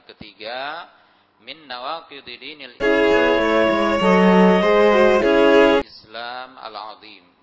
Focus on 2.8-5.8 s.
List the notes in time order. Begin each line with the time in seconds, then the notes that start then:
2.80 C#4 E4 G#4 C#5
3.12 B3
3.37 A3 C#5
3.69 G#3
4.00 F#3 A4 D#5
4.61 G#3 G#4 C5
4.92 F#4
5.19 C#4 E4 G#4 C#5